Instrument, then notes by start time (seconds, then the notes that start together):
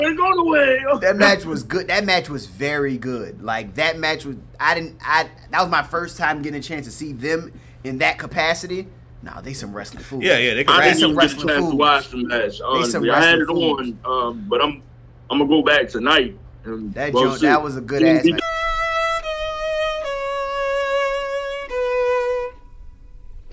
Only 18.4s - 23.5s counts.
violin
18.40 E5
19.22 D#5
20.04 C#5
21.69 B4